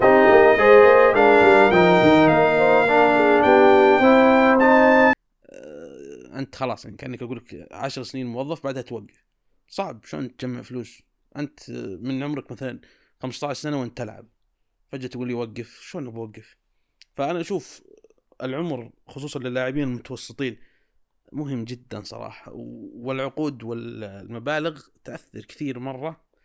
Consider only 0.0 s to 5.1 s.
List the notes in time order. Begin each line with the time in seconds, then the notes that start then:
0.00 C4 D#4 G4 D#5
0.30 A#3
0.56 G#3 G#4 C5
0.84 A#3
1.12 G#3 D4 A#4 F5
1.41 G3
1.71 F3 D#4 G5
2.01 D#3
2.27 A#3 F5
2.58 C5
2.85 D4 A#4
3.15 G#4
3.42 B3 G4 G5
3.99 C4 E4 C5
4.59 D#4 A5